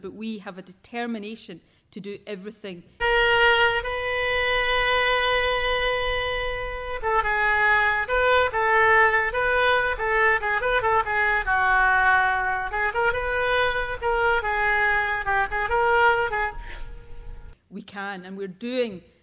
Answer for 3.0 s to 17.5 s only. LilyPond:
\new Staff \with { instrumentName = "oboe" } { \time 4/4 \tempo 4 = 142 ais'2 b'2~ | b'1~ | b'4. a'8 gis'2 | b'4 a'2 b'4~ |
b'8 a'4 gis'8 b'8 a'8 gis'4 | fis'2. gis'8 ais'8 | b'2 ais'4 gis'4~ | gis'4 g'8 gis'8 ais'4. gis'8 | }